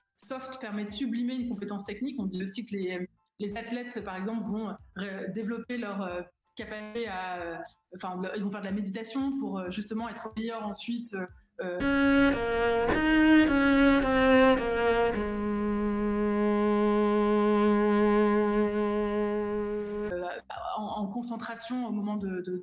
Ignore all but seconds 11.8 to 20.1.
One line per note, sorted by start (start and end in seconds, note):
11.80 12.33 C#4
12.33 12.88 A#3
12.94 13.47 D#4
13.47 14.02 C#4
14.02 14.57 C4
14.57 15.13 A#3
15.14 20.10 G#3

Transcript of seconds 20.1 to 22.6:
en, concentration au moment de,